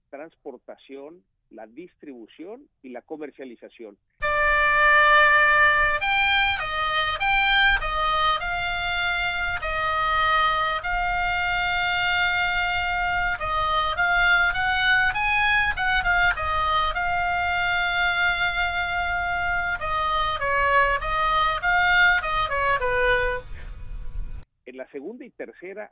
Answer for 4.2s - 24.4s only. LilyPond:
\new Staff \with { instrumentName = "oboe" } { \time 4/4 \tempo 4 = 100 d''2. g''4 | dis''4 g''4 dis''4 f''4~ | f''4 dis''2 f''4~ | f''2.~ f''16 dis''8.~ |
dis''16 f''4 fis''4 gis''4 fis''8 f''16~ | f''16 dis''4 f''2~ f''8.~ | f''2 dis''4 cis''4 | dis''4 f''4 dis''8 cis''8 b'4 | }